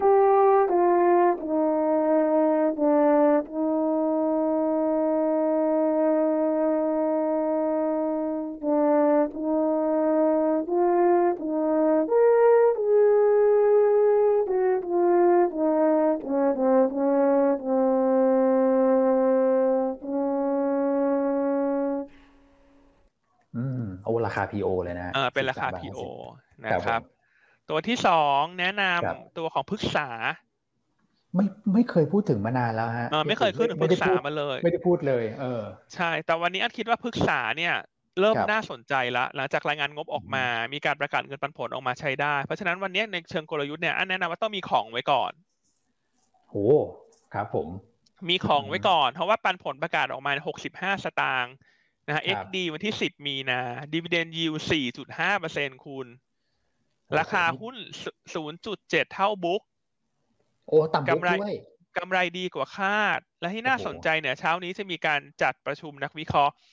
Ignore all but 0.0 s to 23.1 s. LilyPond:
\new Staff \with { instrumentName = "horn" } { \time 4/4 \tempo 4 = 87 g'4 f'4 dis'2 | d'4 dis'2.~ | dis'1~ | dis'8 d'4 dis'2 f'8~ |
f'8 dis'4 ais'4 gis'4.~ | gis'4 fis'8 f'4 dis'4 cis'8 | c'8 cis'4 c'2~ c'8~ | c'4 cis'2. | }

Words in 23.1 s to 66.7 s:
อืมโอ้ราคา PO เลยนะเออเป็นราคา PO นะครับตัวที่สองแนะนำตัวของพฤกษาไม่ไม่เคยพูดถึงมานานแล้วฮะไม่เคยขึ้นถึงพฤกษามาเลย ไม่ได้พูดเลย เออใช่ แต่วันนี้อันคิดว่าพฤกษาเนี่ยเริ่มน่าสนใจละหลังจากรายงานงบออกมา มีการประกาศเงินปันผลออกมาใช้ได้ เพราะฉะนั้นวันนี้ในเชิงกลยุทธ์เนี่ยอันแนะนำว่าต้องมีของไว้ก่อนโอ้ครับผมมีของไว้ก่อน เพราะว่าปันผลประกาศออกมาหกสิบห้าสตางค์ นะฮะ XD วันที่สิบมีนา ดีเวเดนยิวสี่จุดห้าเปอร์เซ็นคูณราคาหุ้นศูนย์จุดเจ็ดเท่าบุ๊กโอ้ต่ำบุ๊กด้วยกำไรดีกว่าคาด และที่น่าสนใจเนี่ยเช้านี้จะมีการจัดประชุมนักวิเคราะห์